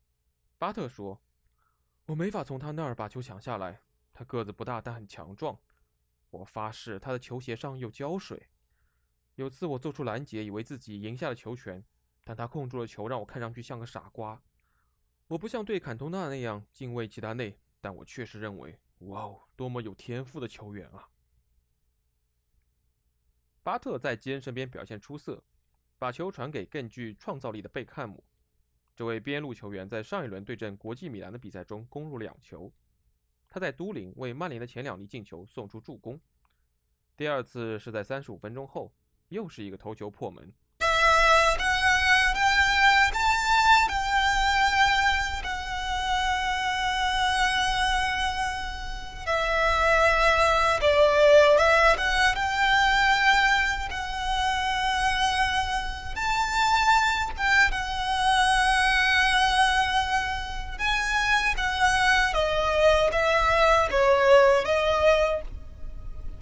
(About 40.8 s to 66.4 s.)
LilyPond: \new Staff \with { instrumentName = "violin" } { \time 4/4 \tempo 4 = 78 e''4 fis''4 g''4 a''4 | g''2 fis''2~ | fis''2. e''4~ | e''4 d''4 e''8 fis''8 g''4~ |
g''4 fis''2. | a''4. g''8 fis''2~ | fis''2 gis''4 fis''4 | dis''4 e''4 cis''4 dis''4 | }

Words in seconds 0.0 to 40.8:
巴特说：“我没法从他那儿把球抢下来。他个子不大，但很强壮。我发誓，他的球鞋上有胶水。有次我做出拦截，以为自己赢下了球权，但他控住了球，让我看上去像个傻瓜。我不像对坎通纳那样敬畏齐达内，但我确实认为，哇哦，多么有天赋的球员啊！”巴特在基恩身边表现出色，把球传给更具创造力的贝克汉姆。这位边路球员在上一轮对阵国际米兰的比赛中攻入两球。他在都灵为曼联的前两粒进球送出助攻。第二次是在三十五分钟后，又是一个头球破门。